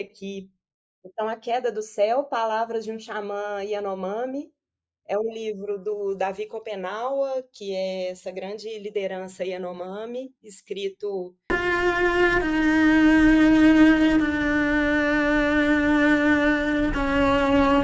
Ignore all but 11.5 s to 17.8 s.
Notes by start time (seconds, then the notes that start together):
11.50 F4
12.41 D#4
14.19 D4
16.93 C#4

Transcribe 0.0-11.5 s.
aqui, então A Queda do Céu, Palavras de um Xamã Yanomami, é um livro do Davi Kopenawa, que é essa grande liderança Yanomami, escrito